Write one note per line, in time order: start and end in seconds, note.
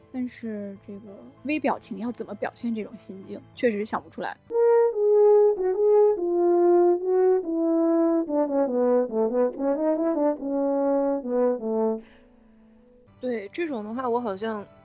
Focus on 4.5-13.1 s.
4.50 4.92 A#4
4.92 5.55 G#4
5.57 5.74 F#4
5.74 6.16 G#4
6.17 7.00 F4
7.00 7.42 F#4
7.43 8.27 E4
8.27 8.47 D4
8.47 8.66 C#4
8.66 9.08 B3
9.09 9.30 A3
9.30 9.51 B3
9.56 9.75 C#4
9.75 9.96 D#4
9.96 10.15 E4
10.15 10.36 D4
10.39 11.22 C#4
11.22 11.59 B3
11.59 12.01 A3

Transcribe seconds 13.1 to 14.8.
对这种的话，我好像